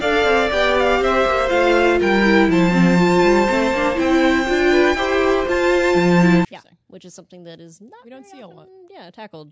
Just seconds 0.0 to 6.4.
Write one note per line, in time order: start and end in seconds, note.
0.00 0.24 D4
0.00 0.50 A4
0.00 0.99 D5
0.00 0.50 F5
0.24 0.49 C4
0.50 1.00 B3
0.50 1.48 G4
0.50 0.75 G5
0.79 1.03 F5
0.99 1.24 C4
0.99 1.99 C5
0.99 1.49 E5
1.25 1.50 A#3
1.48 2.00 A3
1.48 2.22 F4
1.48 1.99 F5
1.99 2.47 G3
1.99 2.49 A#4
1.99 2.50 G5
2.23 2.71 E4
2.47 3.22 F3
2.47 4.71 C5
2.47 3.99 A5
2.71 2.96 C4
2.97 3.47 F4
3.23 3.48 G3
3.49 3.71 A3
3.49 3.74 C4
3.71 3.96 A#3
3.71 3.95 D4
3.95 4.48 C4
3.95 4.44 E4
3.95 5.47 G5
4.46 4.95 D4
4.46 4.96 F4
4.71 4.96 B4
4.95 5.44 E4
4.95 5.46 G4
4.95 6.45 C5
5.46 6.20 F4
5.46 5.94 F4
5.46 6.45 A5
5.94 6.44 F3
6.21 6.45 E4